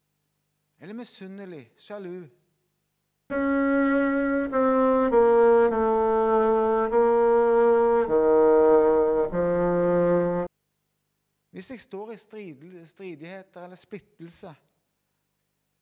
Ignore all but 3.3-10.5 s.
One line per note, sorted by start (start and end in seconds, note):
3.30 4.49 C#4
4.51 5.10 C4
5.10 5.69 A#3
5.69 6.89 A3
6.90 8.07 A#3
8.07 9.27 D#3
9.31 10.47 F3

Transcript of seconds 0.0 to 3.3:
eller misunnelig, sjalu,